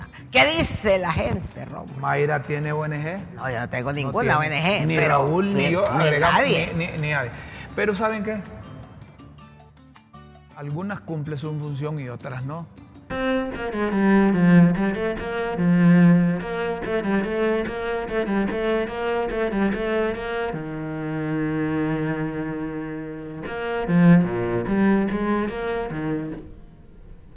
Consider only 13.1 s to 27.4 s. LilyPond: \new Staff \with { instrumentName = "cello" } { \time 4/4 \tempo 4 = 145 c'4 ais8 gis8 g4 f4 | g8 a8 ais4 f2 | ais4 a8 g8 a4 ais4 | a8 g8 a4 ais4 a8 g8 |
a4 ais4 dis2~ | dis1~ | dis4 ais4 f4 ais,4 | g4 gis4 ais4 dis4 | }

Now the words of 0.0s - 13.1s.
¿Qué dice la gente, Romo? Mayra tiene ONG. No, yo no tengo No ninguna tiene. ONG. Ni pero Raúl, ni, yo, Ni agregamos, nadie. Ni nadie. Pero ¿saben qué? Algunas cumplen su función y otras no.